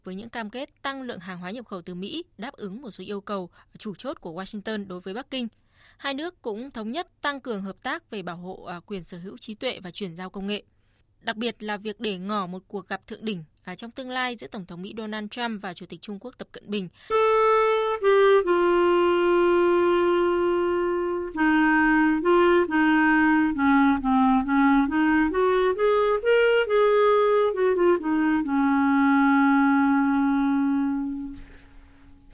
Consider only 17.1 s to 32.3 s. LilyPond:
\new Staff \with { instrumentName = "clarinet" } { \time 4/4 \tempo 4 = 135 a'2 g'4 f'4~ | f'1~ | f'4. dis'2 f'8~ | f'8 dis'2 cis'4 c'8~ |
c'8 cis'4 dis'4 fis'4 gis'8~ | gis'8 ais'4 gis'2 fis'8 | f'8 dis'4 cis'2~ cis'8~ | cis'1 | }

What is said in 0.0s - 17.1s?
với những cam kết tăng lượng hàng hóa nhập khẩu từ Mỹ, đáp ứng một số yêu cầu chủ chốt của Washington đối với Bắc Kinh. Hai nước cũng thống nhất tăng cường hợp tác về bảo hộ à, quyền sở hữu trí tuệ và chuyển giao công nghệ. Đặc biệt là việc để ngỏ một cuộc gặp thượng đỉnh à, trong tương lai giữa Tổng thống Mỹ Donald Trump và Chủ tịch Trung Quốc Tập Cận Bình